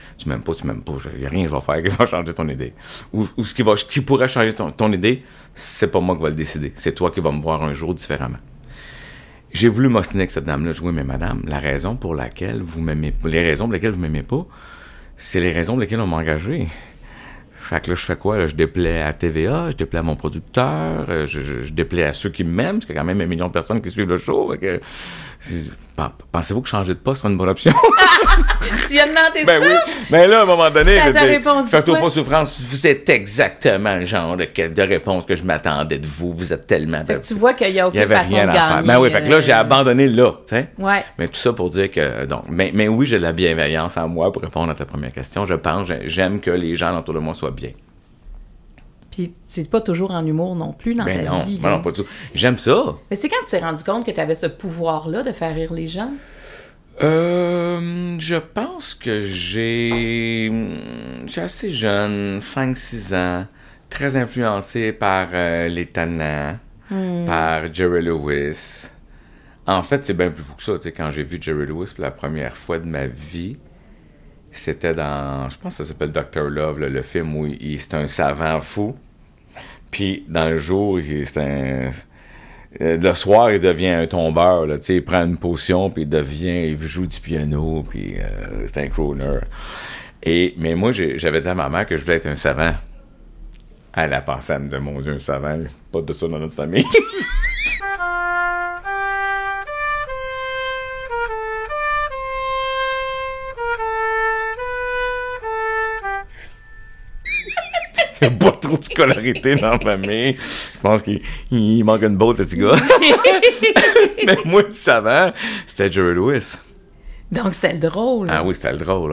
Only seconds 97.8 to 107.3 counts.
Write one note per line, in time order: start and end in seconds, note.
97.80 97.97 G4
97.97 98.80 F4
98.83 99.66 G4
99.66 100.07 D5
100.07 101.09 C5
101.09 101.28 A#4
101.28 101.69 A4
101.69 102.10 D5
102.10 103.53 C5
103.56 103.77 A#4
103.77 104.57 A4
104.57 105.39 B4
105.41 106.02 A4
106.02 106.22 G4